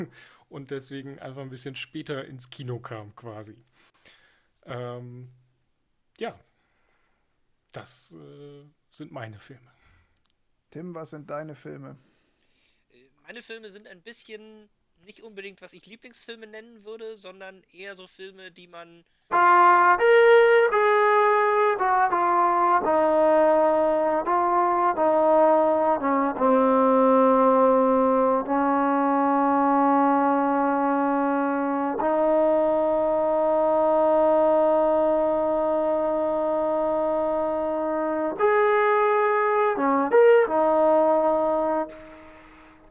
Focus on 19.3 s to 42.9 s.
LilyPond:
\new Staff \with { instrumentName = "trombone" } { \time 4/4 \tempo 4 = 85 f'4 ais'4 gis'4. fis'8 | f'4 dis'2 f'4 | dis'4. cis'8 c'2~ | c'4 cis'2.~ |
cis'2 dis'2~ | dis'1~ | dis'2. gis'4~ | gis'4 cis'8 ais'8 dis'2 | }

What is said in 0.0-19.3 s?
und deswegen einfach ein bisschen später ins Kino kam quasi. Ähm, ja, das äh, sind meine Filme. Tim, was sind deine Filme? Meine Filme sind ein bisschen nicht unbedingt, was ich Lieblingsfilme nennen würde, sondern eher so Filme, die man,